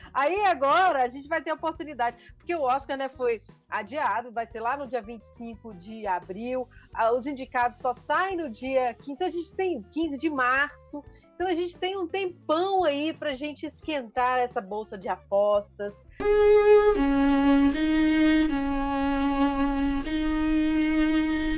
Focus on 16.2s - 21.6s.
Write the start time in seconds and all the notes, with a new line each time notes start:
16.20 G#4
16.95 C#4
17.73 D#4
18.49 C#4
20.05 D#4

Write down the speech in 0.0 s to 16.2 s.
Aí agora a gente vai ter a oportunidade, porque o Oscar né, foi adiado, vai ser lá no dia 25 de abril. Ah, Os indicados só saem no dia 15, então a gente tem 15 de março. Então a gente tem um tempão aí para a gente esquentar essa bolsa de apostas,